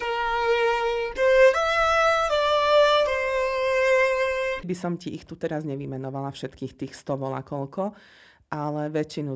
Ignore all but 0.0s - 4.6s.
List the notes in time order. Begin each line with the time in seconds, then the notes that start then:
0.00 A#4
1.16 C5
1.54 E5
2.29 D5
3.06 C5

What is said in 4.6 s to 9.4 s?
by som ti ich tu teraz nevymenovala všetkých tých 100 volá koľko, ale väčšinu